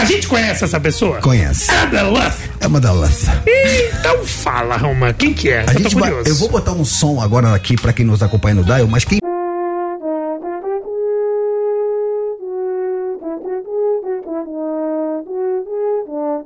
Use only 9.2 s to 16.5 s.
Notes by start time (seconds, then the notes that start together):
9.22 F4
10.00 D#4
10.42 F4
10.62 G4
10.83 G#4
12.39 F#4
13.21 E4
13.44 F#4
13.64 G#4
14.02 F#4
14.26 E4
14.44 D#4
15.26 F#4
15.65 G#4
16.05 D4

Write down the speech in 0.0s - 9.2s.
A gente conhece essa pessoa? Conhece. É da Luff. É uma delas. Então fala, Roma. Quem que é? A eu gente tô vai, curioso. eu vou botar um som agora aqui pra quem nos acompanha no Dial, mas quem